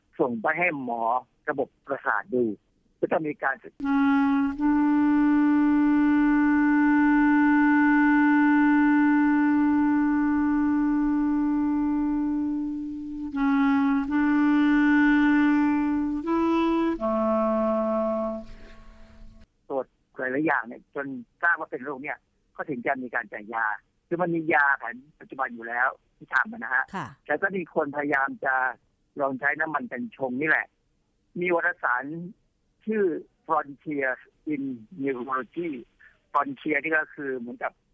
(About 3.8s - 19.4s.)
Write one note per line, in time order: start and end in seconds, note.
3.80 4.53 C#4
4.56 13.32 D4
13.32 14.05 C#4
14.07 16.23 D4
16.23 16.96 E4
16.97 18.43 A3